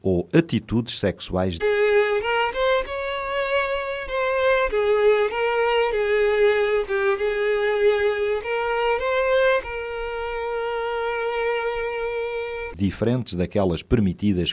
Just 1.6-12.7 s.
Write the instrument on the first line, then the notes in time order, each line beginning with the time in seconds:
violin
1.60 G#4
2.21 A#4
2.53 C5
2.86 C#5
4.07 C5
4.70 G#4
5.30 A#4
5.92 G#4
6.87 G4
7.18 G#4
8.43 A#4
8.99 C5
9.63 A#4